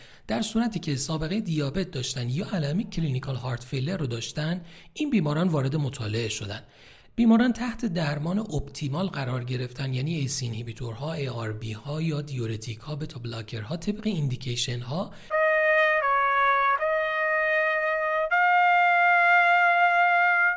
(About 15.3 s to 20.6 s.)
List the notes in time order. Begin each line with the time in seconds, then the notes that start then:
15.30 D#5
16.01 C#5
16.79 D#5
18.30 F5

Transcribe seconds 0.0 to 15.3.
در صورتی که سابقه دیابت داشتن یا علائم clinical heart failure رو داشتن این بیماران وارد مطالعه شدند بیماران تحت درمان optimal قرار گرفتن یعنی ACE inhibitor ها، ARB ها یا diuretic ها، beta blocker ها طبق indication ها